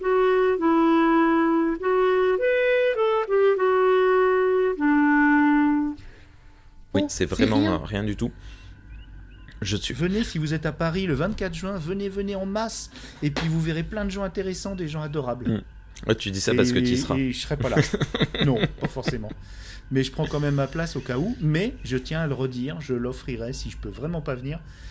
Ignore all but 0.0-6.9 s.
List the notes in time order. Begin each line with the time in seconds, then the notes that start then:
0.00 F#4
0.57 E4
1.79 F#4
2.38 B4
2.95 A4
3.27 G4
3.56 F#4
4.75 D4